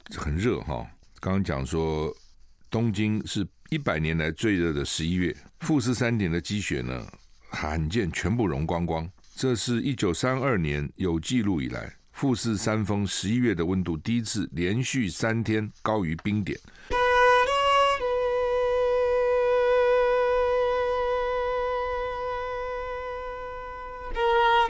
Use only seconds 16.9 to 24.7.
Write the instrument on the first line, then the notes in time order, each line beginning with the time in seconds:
violin
16.91 B4
17.46 C#5
18.00 B4
24.14 A#4